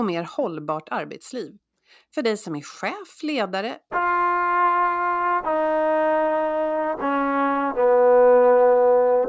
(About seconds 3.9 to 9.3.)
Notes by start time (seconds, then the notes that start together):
3.92 F4
5.43 D#4
7.00 C#4
7.74 B3